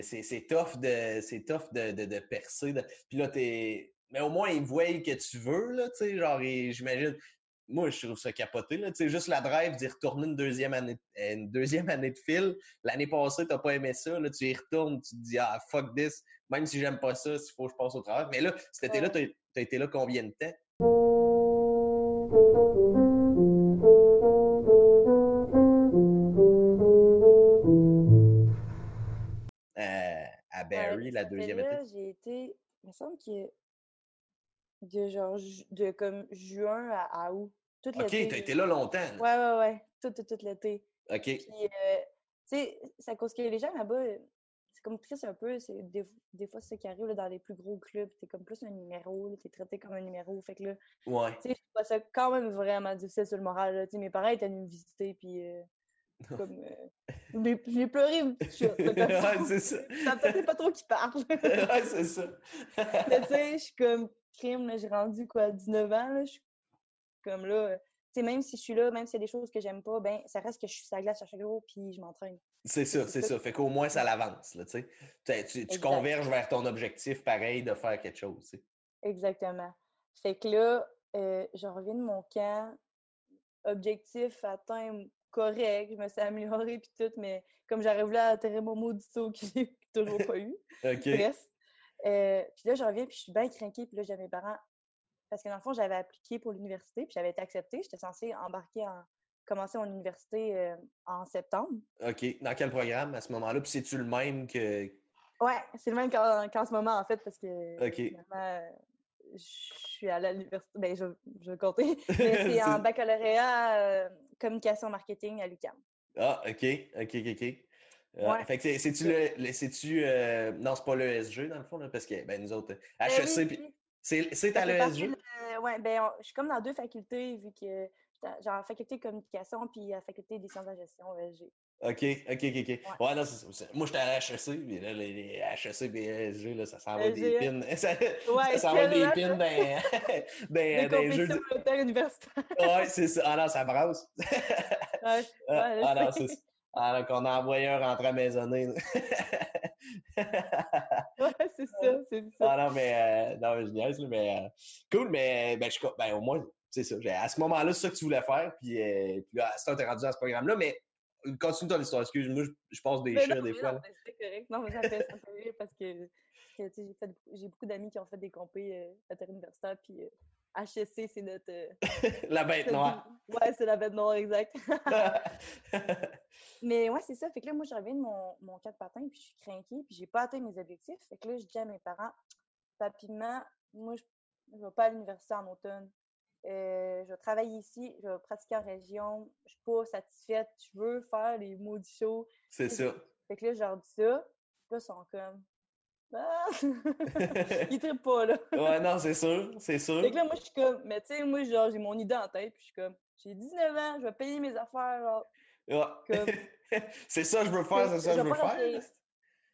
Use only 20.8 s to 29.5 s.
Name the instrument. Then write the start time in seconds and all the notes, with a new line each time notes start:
tuba
20.80 A#3
22.32 A3
22.54 A#3
22.74 G3
22.94 C4
23.35 F3
23.82 A3
24.21 A#3
24.66 A3
25.05 B3
25.52 C4
25.92 F3
26.36 G3
26.78 G#3
27.20 A3
27.64 E3
28.06 A2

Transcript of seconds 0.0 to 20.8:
C'est c'est tough de. C'est tough de, de, de percer. de- Puis là, t'es. Mais au moins, ils voient que tu veux, là, tu sais. Genre, et j'imagine. Moi, je trouve ça capoté, là. Tu sais, juste la drive d'y retourner une deuxième année, euh, une deuxième année de fil. L'année passée, t'as pas aimé ça. Là, tu y retournes, tu te dis, ah, fuck this. Même si j'aime pas ça, il faut que je passe au travail. Mais là, cet été-là, t'as été là combien de temps?